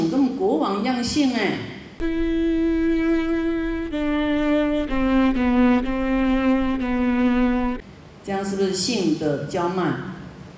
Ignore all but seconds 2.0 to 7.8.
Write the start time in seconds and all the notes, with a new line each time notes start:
2.00 E4
3.91 D4
4.89 C4
5.35 B3
5.84 C4
6.79 B3